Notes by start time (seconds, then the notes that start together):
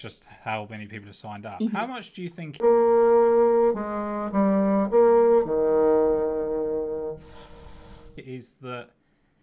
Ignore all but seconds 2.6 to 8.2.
2.60 A#3
3.73 G#3
4.31 G3
4.90 A#3
5.44 D#3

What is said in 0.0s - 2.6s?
just how many people have signed up. Mhm. How much do you think